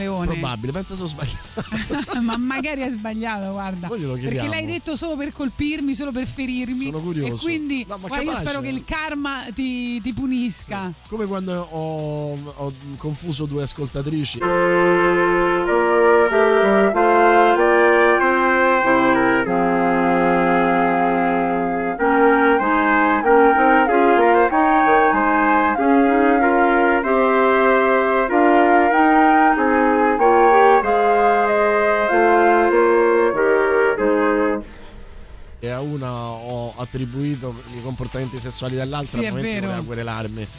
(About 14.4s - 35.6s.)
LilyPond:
<<
  \new Staff \with { instrumentName = "flute" } { \time 4/4 \tempo 4 = 95 c''2 d''4 e''4 | f''4 g''2. | f''1 | g''4 gis''4 g''4 f''4 |
g''4 gis''4 f''2 | e''2 f''4 g''4 | gis''4 g''4 f''4 dis''4 | f''4 cis''2 c''4 | }
  \new Staff \with { instrumentName = "trumpet" } { \time 4/4 a'2 ais'2 | c''4 d''4 c''4. ais'8 | gis'1 | ais'4 c''4 ais'4 gis'8 ais'16 c''16 |
cis''4 c''4 gis'4 ais'4 | c''2 ais'2 | gis'4 cis''4 c''2~ | c''2 ais'4 gis'4 | }
  \new Staff \with { instrumentName = "clarinet" } { \time 4/4 f'2. g'4 | f'2. e'4 | c'1 | cis'4 dis'4 cis'8 dis'8 f'4 |
dis'2 cis'8 dis'8 f'4 | g'2 f'4 dis'4~ | dis'4 f'8 g'8 gis'2 | f'2 g'4 dis'4 | }
  \new Staff \with { instrumentName = "bassoon" } { \time 4/4 f2 ais4 a8 g8 | a4 ais4 c'4 c4 | f1 | ais4 gis4 ais8 c'8 cis'8 ais8 |
dis'8 dis8 gis4 cis'2 | c'2 d'4 dis'4 | c'4 ais4 gis2 | a4 ais4 dis4 gis4 | }
>>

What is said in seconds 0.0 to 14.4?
Leone. Probabile, pensa se ho sbagliato. ma magari hai sbagliato, guarda. Poi glielo Perché chiediamo. l'hai detto solo per colpirmi, solo per ferirmi. Sono curioso. E quindi No, ma guarda, io spero che il karma ti, ti punisca. Come quando ho, ho confuso due ascoltatrici